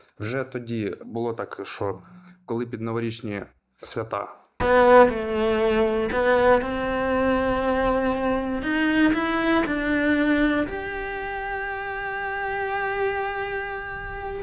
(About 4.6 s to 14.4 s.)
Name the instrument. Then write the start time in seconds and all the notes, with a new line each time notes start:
cello
4.60 B3
5.09 A3
6.11 B3
6.61 C4
8.62 D#4
9.13 E4
9.66 D4
10.67 G4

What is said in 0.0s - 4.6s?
вже тоді було так, що коли під новорічні свята.